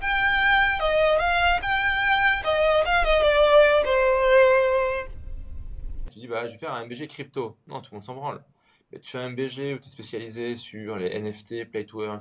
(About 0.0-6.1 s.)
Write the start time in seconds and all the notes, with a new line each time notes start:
0.00 G5
0.79 D#5
1.19 F5
1.62 G5
2.44 D#5
2.85 F5
3.04 D#5
3.22 D5
3.84 C5